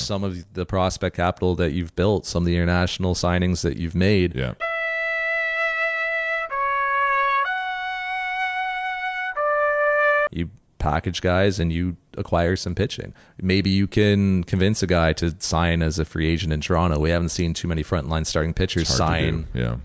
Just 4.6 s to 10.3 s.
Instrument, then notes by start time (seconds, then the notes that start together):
trumpet
4.60 E5
6.50 C#5
7.44 F#5
9.35 D5